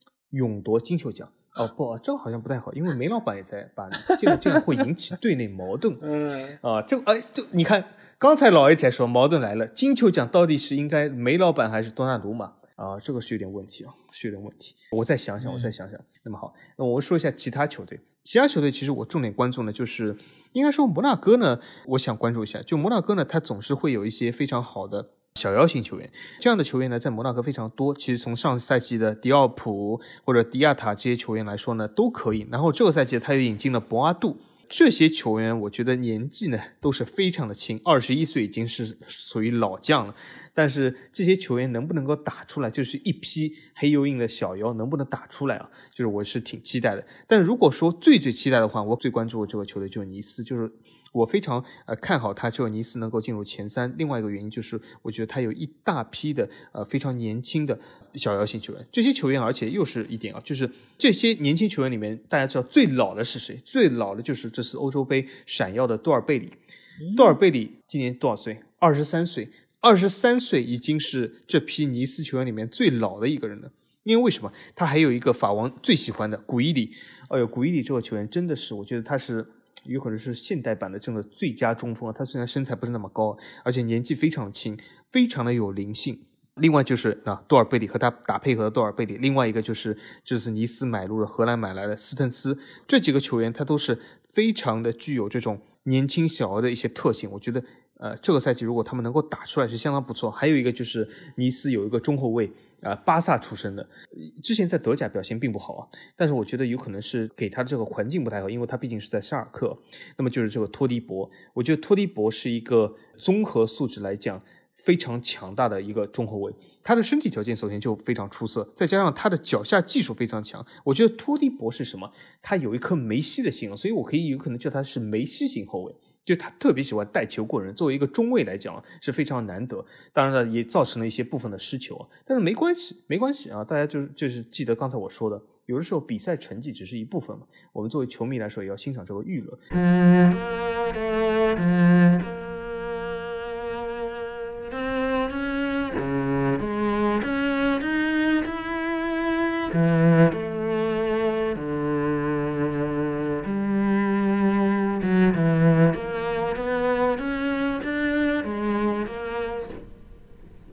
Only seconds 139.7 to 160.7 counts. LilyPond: \new Staff \with { instrumentName = "cello" } { \time 4/4 \tempo 4 = 96 f4 ais4 a4 f4 | ais1 | c'4 cis'4 cis4 gis4 | cis'4 dis'4 e'2 |
e4 a2 d4~ | d2 g2~ | g8 fis8 e4 ais4 b4 | cis'4 d'4 gis4 ais4 | }